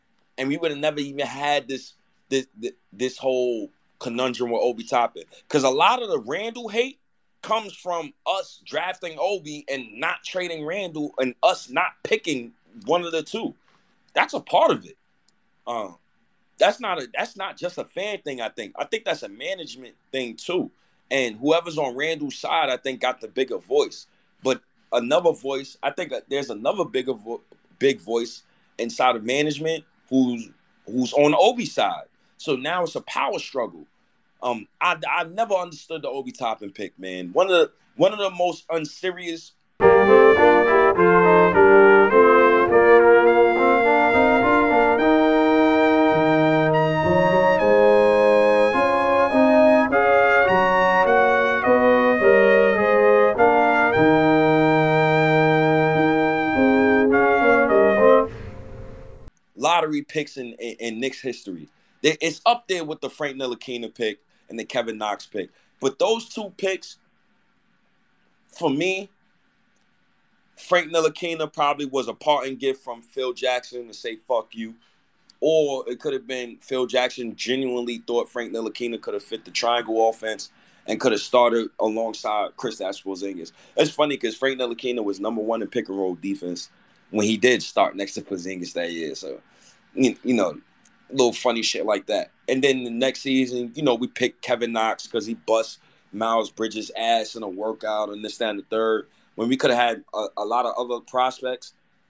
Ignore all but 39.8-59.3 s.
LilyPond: <<
  \new Staff \with { instrumentName = "trumpet" } { \time 4/4 \tempo 4 = 104 d''2 c''4 ais'4 | c''4 d''8 ais'8 f''2~ | f''4 g''2. | ais''4. gis''2~ gis''8~ |
gis''4. f''4 ais''4 fis''8~ | fis''8 dis''2. f''8~ | f''8 g''2.~ g''8~ | g''2 f''4 dis''4 | }
  \new Staff \with { instrumentName = "horn" } { \time 4/4 g'4 f'8 g'8 a'4 g'4 | f'2. ais'4~ | ais'1~ | ais'8 cis''4 c''2 cis''8~ |
cis''8 dis''4 cis''2~ cis''8~ | cis''8 b'4 cis''4 c''4 ais'8~ | ais'1~ | ais'4 gis'4. cis''8 ais'8 c''8 | }
  \new Staff \with { instrumentName = "trombone" } { \time 4/4 ais8 c'8 d'8 e'8 f'8 dis'8 d'4 | c'4 ais4. c'8 d'8 dis'8 | f'8 d'8 dis'2.~ | dis'2.~ dis'8 f'8~ |
f'8 dis'4 gis'4 fis'4.~ | fis'4. ais'4 gis'4 d'8~ | d'8 dis'2.~ dis'8~ | dis'2 cis'4. c'8 | }
  \new Staff \with { instrumentName = "tuba" } { \time 4/4 g8 a8 ais4 f4 g4 | a4 ais2~ ais8 c'8 | d'8 ais8 dis'2 dis4~ | dis8 f8 fis8 gis2 cis'8~ |
cis'8 c'4 cis'4 fis4 ais8~ | ais8 b4 g4 gis4 ais8~ | ais8 dis2.~ dis8 | dis'4 c'4 cis'8 ais8 g8 a8 | }
>>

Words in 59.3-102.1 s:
lottery picks in in, in Knicks history. It's up there with the Frank Ntilikina pick and the Kevin Knox pick. But those two picks, for me, Frank Ntilikina probably was a parting gift from Phil Jackson to say "fuck you," or it could have been Phil Jackson genuinely thought Frank Ntilikina could have fit the triangle offense and could have started alongside Kristaps Porzingis. It's funny because Frank Ntilikina was number one in pick and roll defense when he did start next to Porzingis that year. So, you, you know, little funny shit like that. And then the next season, you know, we picked Kevin Knox because he bust Miles Bridges' ass in a workout and this, that, and the third. When we could have had a, a, lot of other prospects.